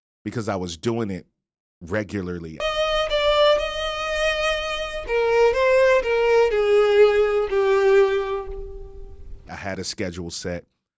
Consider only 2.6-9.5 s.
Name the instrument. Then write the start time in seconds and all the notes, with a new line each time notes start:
violin
2.60 D#5
3.09 D5
3.58 D#5
5.07 A#4
5.53 C5
6.02 A#4
6.50 G#4
7.50 G4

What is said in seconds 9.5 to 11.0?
I had a schedule set.